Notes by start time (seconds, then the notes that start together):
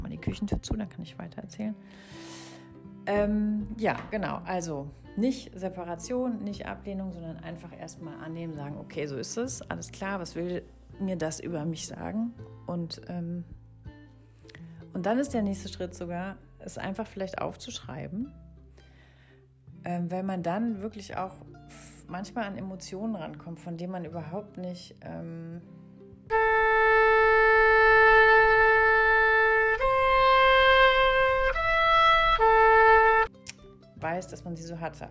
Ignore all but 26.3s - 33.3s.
26.30 A4
29.79 C5
31.54 E5
32.38 A4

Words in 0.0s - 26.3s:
mal die Küchentür zu, dann kann ich weiter erzählen. Ähm, ja, genau. Also nicht Separation, nicht Ablehnung, sondern einfach erstmal annehmen, sagen, okay, so ist es, alles klar, was will mir das über mich sagen? Und, ähm, und dann ist der nächste Schritt sogar, es einfach vielleicht aufzuschreiben, ähm, weil man dann wirklich auch manchmal an Emotionen rankommt, von denen man überhaupt nicht ähm,